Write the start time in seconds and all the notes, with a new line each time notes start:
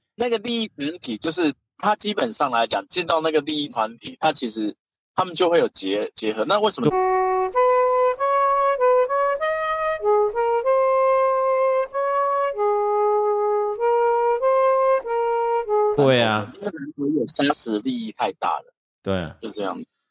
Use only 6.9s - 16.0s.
6.90 F#4
7.53 B4
8.17 C#5
8.78 B4
9.06 C#5
9.39 D#5
9.99 G#4
10.32 A#4
10.63 C5
11.91 C#5
12.53 G#4
13.77 A#4
14.39 C5
15.03 A#4
15.64 G#4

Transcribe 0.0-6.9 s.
那个利益团体，就是他基本上来讲，进到那个利益团体，他其实他们就会有结结合。那为什么？